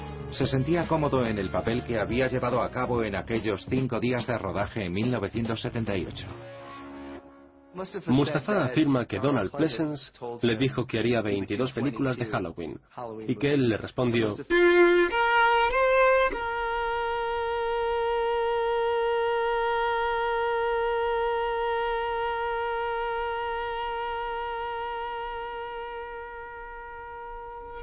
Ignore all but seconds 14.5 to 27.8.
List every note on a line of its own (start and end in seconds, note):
14.50 15.09 F4
15.10 15.70 A#4
15.70 16.31 C5
16.32 27.82 A#4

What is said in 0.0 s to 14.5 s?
Se sentía cómodo en el papel que había llevado a cabo en aquellos cinco días de rodaje en 1978. Mustafa afirma que Donald Pleasence le dijo que haría 22 películas de Halloween y que él le respondió